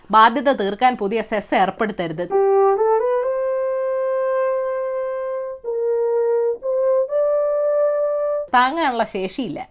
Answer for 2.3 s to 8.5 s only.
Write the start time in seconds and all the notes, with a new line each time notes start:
2.30 G4
2.76 A4
2.99 B4
3.23 C5
5.64 A#4
6.62 C5
7.08 D5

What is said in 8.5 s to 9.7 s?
താങ്ങാനുള്ള ശേഷിയില്ല.